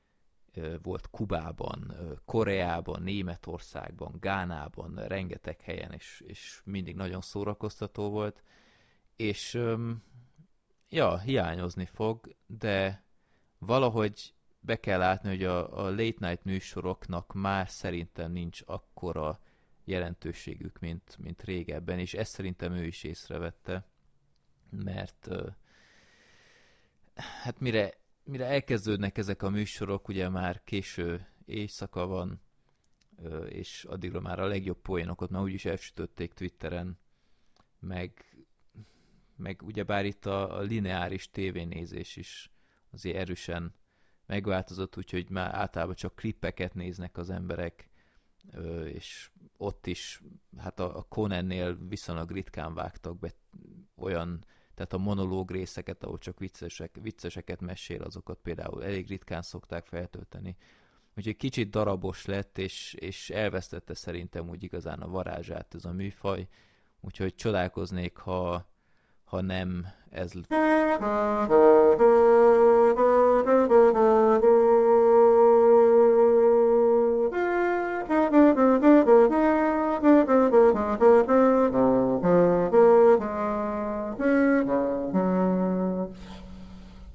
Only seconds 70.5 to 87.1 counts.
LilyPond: \new Staff \with { instrumentName = "bassoon" } { \time 4/4 \tempo 4 = 123 dis'4 gis4 dis4 ais4~ | ais4 b4 c'8 ais8 a4 | ais1~ | ais2 f'4. dis'8 |
d'8 c'8 d'8 ais8 dis'4. d'8 | c'8 ais8 gis8 ais8 c'4 c4 | f4 ais4 gis2 | cis'4 cis4 fis2 | }